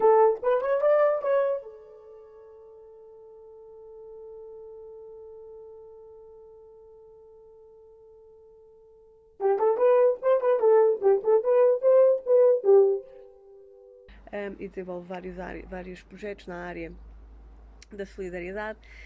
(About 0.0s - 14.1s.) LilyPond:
\new Staff \with { instrumentName = "horn" } { \time 4/4 \tempo 4 = 147 a'4 b'8 cis''8 d''4 cis''4 | a'1~ | a'1~ | a'1~ |
a'1~ | a'2. g'8 a'8 | b'4 c''8 b'8 a'4 g'8 a'8 | b'4 c''4 b'4 g'4 | }